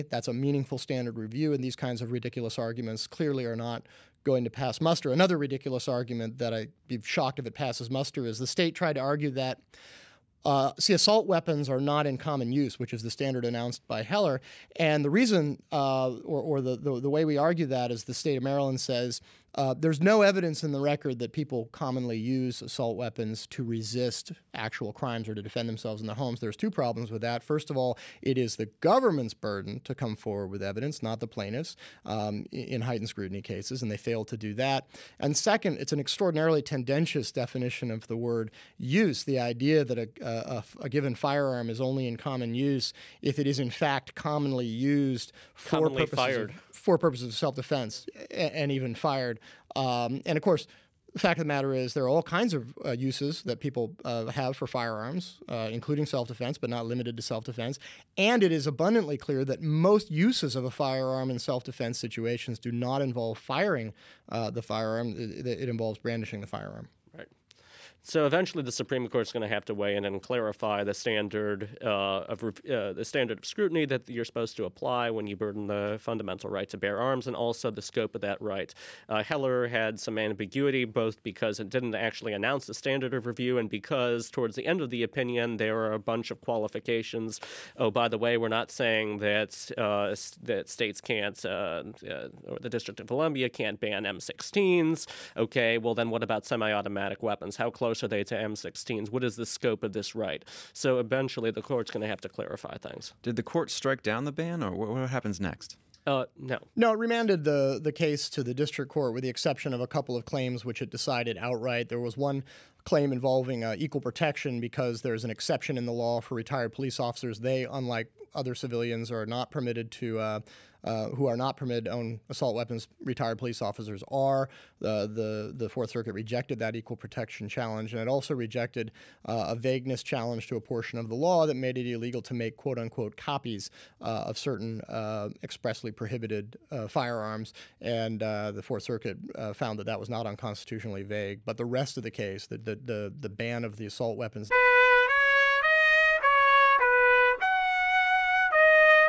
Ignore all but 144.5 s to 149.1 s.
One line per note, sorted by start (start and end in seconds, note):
144.50 145.07 B4
145.07 145.62 C#5
145.62 146.19 D#5
146.22 146.79 C#5
146.79 147.36 B4
147.40 148.51 F#5
148.51 149.08 D#5